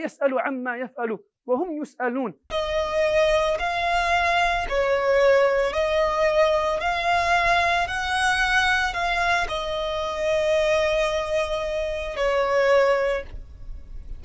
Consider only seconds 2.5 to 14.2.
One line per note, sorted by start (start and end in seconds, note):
2.50 3.57 D#5
3.59 4.66 F5
4.69 5.73 C#5
5.73 6.80 D#5
6.80 7.87 F5
7.87 8.93 F#5
8.93 9.47 F5
9.48 12.16 D#5
12.16 13.23 C#5